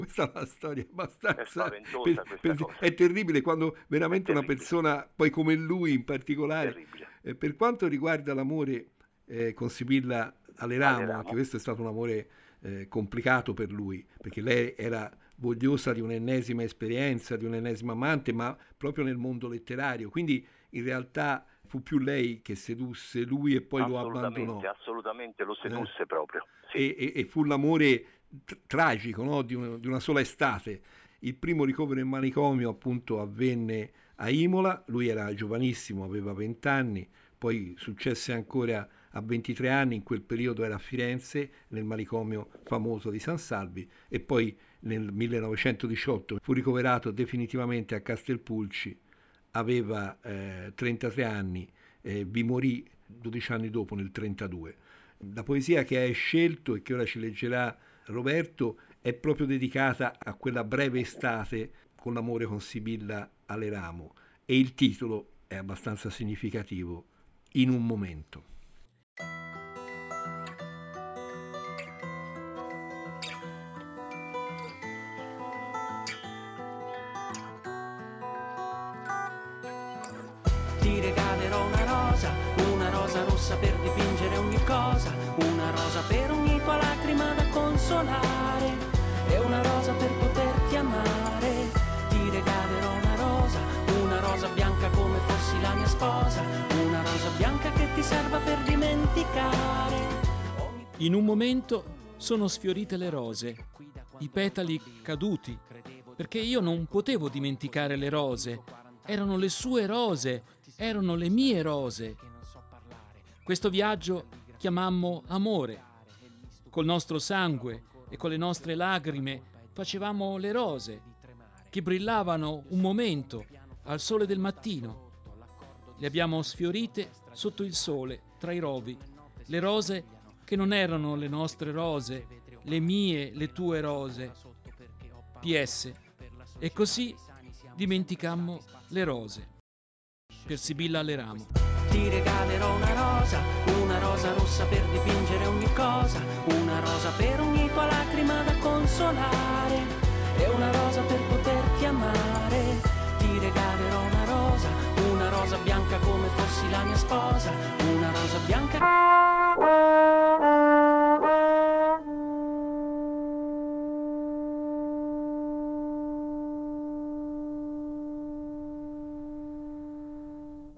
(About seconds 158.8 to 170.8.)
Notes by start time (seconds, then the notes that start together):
158.80 F4
159.61 D#4
160.40 D4
161.23 D#4
161.99 D4